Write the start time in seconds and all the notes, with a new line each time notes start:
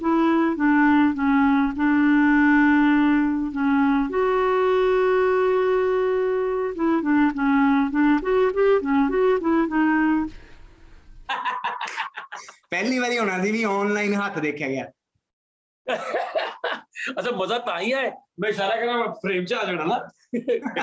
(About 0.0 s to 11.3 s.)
0.00 E4
0.56 D4
1.14 C#4
1.76 D4
3.51 C#4
4.09 F#4
6.75 E4
7.02 D4
7.33 C#4
7.90 D4
8.22 F#4
8.53 G4
8.81 C#4
9.09 F#4
9.40 E4
9.67 D#4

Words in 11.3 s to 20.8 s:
ਪਹਿਲੀ ਵਾਰੀ ਹੋਣਾ ਸੀ ਵੀ ਆਨਲਾਈਨ ਹੱਥ ਦੇਖਿਆ ਗਿਆ। ਅੱਛਾ ਮਜ਼ਾ ਤਾਂ ਹੀ ਹੈ ਮੈਂ ਇਸ਼ਾਰਾ ਕਰਾਂ ਫਰੇਮ 'ਚ ਆ ਜਾਣਾ ਨਾ